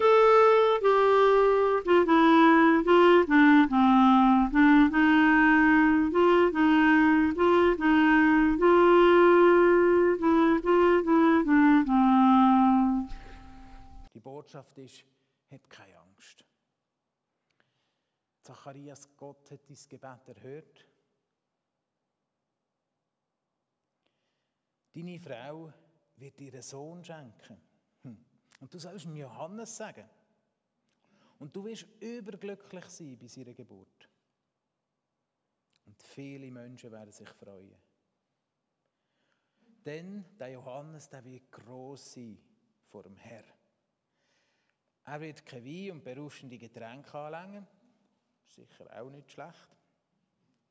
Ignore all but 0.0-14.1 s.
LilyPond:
\new Staff \with { instrumentName = "clarinet" } { \time 4/4 \tempo 4 = 147 a'2 g'2~ | g'8 f'8 e'2 f'4 | d'4 c'2 d'4 | dis'2. f'4 |
dis'2 f'4 dis'4~ | dis'4 f'2.~ | f'4 e'4 f'4 e'4 | d'4 c'2. | }